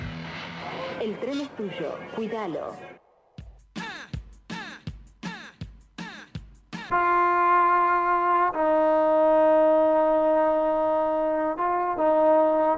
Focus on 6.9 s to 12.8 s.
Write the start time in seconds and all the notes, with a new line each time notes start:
6.91 F4
8.53 D#4
11.57 F4
11.97 D#4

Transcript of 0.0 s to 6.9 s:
El tren es tuyo, cuídalo.